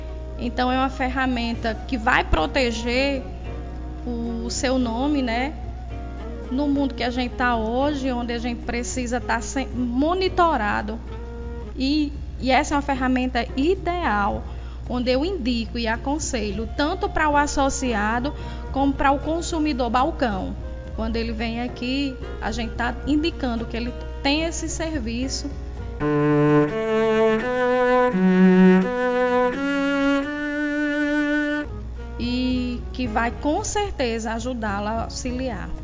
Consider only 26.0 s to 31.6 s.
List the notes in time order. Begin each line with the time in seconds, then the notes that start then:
26.00 D3
26.69 A3
27.41 B3
28.12 F#3
28.82 B3
29.54 C#4
30.23 D4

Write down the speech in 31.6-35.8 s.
e que vai com certeza ajudá-lo a auxiliar